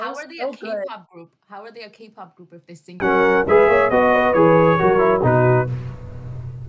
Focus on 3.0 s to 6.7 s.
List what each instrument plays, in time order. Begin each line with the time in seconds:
3.00 tuba F#3, trombone C#4, horn A#4, trumpet F#5
3.46 tuba G#3, trombone G#4, horn B4, trumpet E5
3.68 tuba A#3, horn C#5
3.90 tuba B3, trombone F#4, trumpet D#5, horn D#5
4.14 horn B4
4.33 tuba E3, trombone G#4, trumpet C#5
4.78 tuba F#3, trombone F#4, horn A#4
4.98 trombone E4
5.22 tuba B2, trombone D#4, horn F#4, trumpet B4